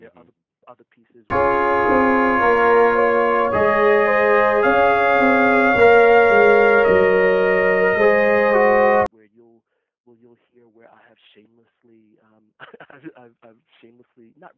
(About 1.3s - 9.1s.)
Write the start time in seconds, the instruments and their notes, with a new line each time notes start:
1.30 tuba C#4, trombone F4, horn G#4, trumpet C#5
1.88 tuba C4
2.39 tuba A#3, horn A#4
2.95 horn C#5
3.52 tuba G#3, trombone G#4, trumpet D#5
4.06 horn C5
4.62 tuba C#4, horn C#5, trumpet F5
5.19 tuba C4
5.75 tuba A#3, trombone A#4
6.29 tuba G#3
6.83 tuba F#3, trumpet D#5
7.95 tuba G#3, trombone G#4, horn C5
8.53 trombone F#4